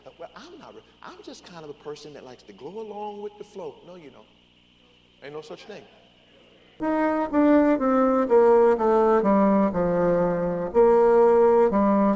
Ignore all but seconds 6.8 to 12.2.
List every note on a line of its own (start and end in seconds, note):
6.80 7.28 D#4
7.31 7.79 D4
7.79 8.27 C4
8.28 8.77 A#3
8.78 9.22 A3
9.22 9.70 G3
9.73 10.69 F3
10.73 11.70 A#3
11.70 12.16 G3